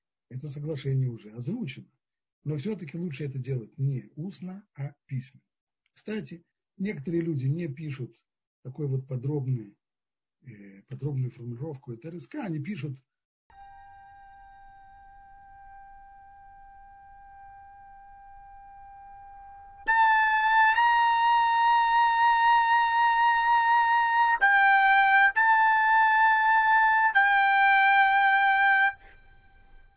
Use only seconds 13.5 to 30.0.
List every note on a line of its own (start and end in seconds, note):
13.50 19.86 G5
19.86 20.75 A5
20.75 24.38 A#5
24.40 25.31 G5
25.35 27.13 A5
27.13 28.95 G5